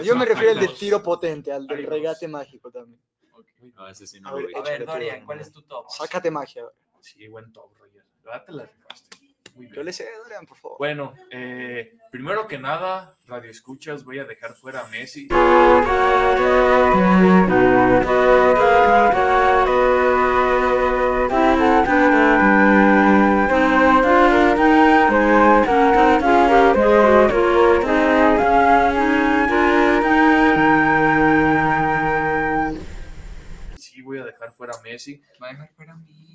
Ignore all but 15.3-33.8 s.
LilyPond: <<
  \new Staff \with { instrumentName = "flute" } { \time 4/4 \tempo 4 = 110 cis''4 fis''4 dis''4 cis''4 | b'4 dis''4 f''4 fis''4 | dis''2. e''8 fis''8 | g''1 |
f''4 g''4 gis''4 fis''4 | f''4 dis''4 cis''4 dis''4 | f''4 gis''2 g''4~ | g''1 | }
  \new Staff \with { instrumentName = "flute" } { \time 4/4 gis'4 cis''4. b'4 ais'8 | fis'4 b'2 cis''4 | b'2. g'8 a'8 | b'2. c''4~ |
c''8 ais'4. c''4 ais'4 | gis'8 ais'8 c''4 ais'4 gis'4~ | gis'2 ais'2~ | ais'1 | }
  \new Staff \with { instrumentName = "clarinet" } { \time 4/4 f'4 fis'2. | dis'4 fis'4 gis'4 fis'4~ | fis'2. e'4 | d'2. dis'4 |
f'4 dis'2 cis'8 dis'8 | f'8 g'8 gis'8 fis'8 f'4 dis'4 | cis'4 dis'4 f'4 dis'4~ | dis'1 | }
  \new Staff \with { instrumentName = "cello" } { \time 4/4 b4 ais4 b4 fis4 | b,4 b4 ais8 gis8 ais4 | b2. c'4 | b8 a8 g2 c'4 |
d'4 dis'4 gis4 ais8 c'8 | cis'4 gis4 ais4 c'4 | cis'2 d'4 dis'4 | dis1 | }
>>